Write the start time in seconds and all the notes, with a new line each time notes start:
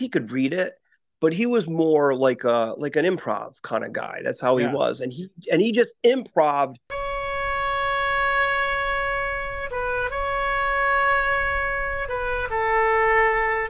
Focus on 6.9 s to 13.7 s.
6.90 C#5
9.70 B4
10.10 C#5
12.08 B4
12.50 A4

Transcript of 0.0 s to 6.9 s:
He could read it, but he was more like a like an improv kind of guy. That's how yeah. he was, and he and he just improv